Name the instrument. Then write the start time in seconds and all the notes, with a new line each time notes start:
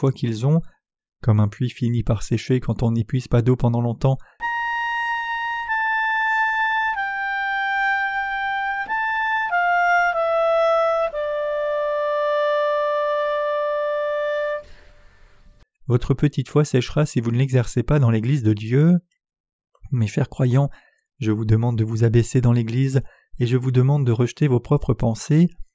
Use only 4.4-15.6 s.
clarinet
4.40 A#5
5.68 A5
6.95 G5
8.87 A5
9.50 F5
10.13 E5
11.12 D5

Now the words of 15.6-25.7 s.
votre petite foi séchera si vous ne l'exercez pas dans l'Église de Dieu. Mes chers croyants, Je vous demande de vous abaisser dans l'Église, et je vous demande de rejeter vos propres pensées.